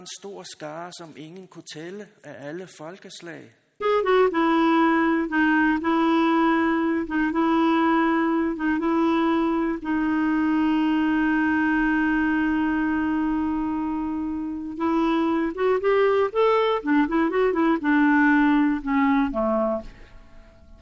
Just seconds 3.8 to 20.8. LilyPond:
\new Staff \with { instrumentName = "clarinet" } { \time 4/4 \tempo 4 = 120 gis'8 fis'8 e'2 dis'4 | e'2~ e'8 dis'8 e'4~ | e'4. dis'8 e'2 | dis'1~ |
dis'1~ | dis'2 e'4. fis'8 | g'4 a'4 d'8 e'8 fis'8 e'8 | d'2 cis'4 a4 | }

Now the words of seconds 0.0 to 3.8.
en stor skare, som ingen kunne tælle af alle folkeslag